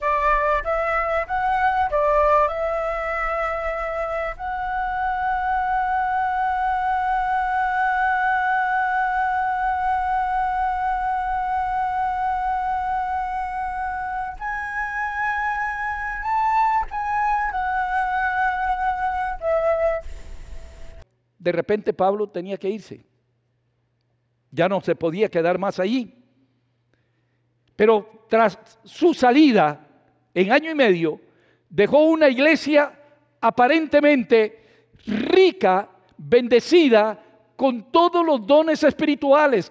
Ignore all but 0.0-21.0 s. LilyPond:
\new Staff \with { instrumentName = "flute" } { \time 4/4 \tempo 4 = 96 d''4 e''4 fis''4 d''4 | e''2. fis''4~ | fis''1~ | fis''1~ |
fis''1~ | fis''2. gis''4~ | gis''2 a''4 gis''4 | fis''2. e''4 | }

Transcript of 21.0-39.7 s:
de repente Pablo tenía que irse. Ya no se podía quedar más allí. Pero tras su salida, en año y medio, dejó una iglesia aparentemente rica, bendecida, con todos los dones espirituales